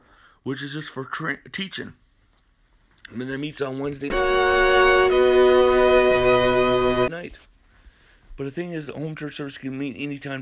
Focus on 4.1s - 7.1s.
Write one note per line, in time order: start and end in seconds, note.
4.10 5.10 A#3
4.10 7.08 F#4
4.10 5.10 C#5
4.10 5.10 F#5
5.10 6.10 B3
5.10 7.08 B4
5.10 7.08 D#5
6.10 7.08 B2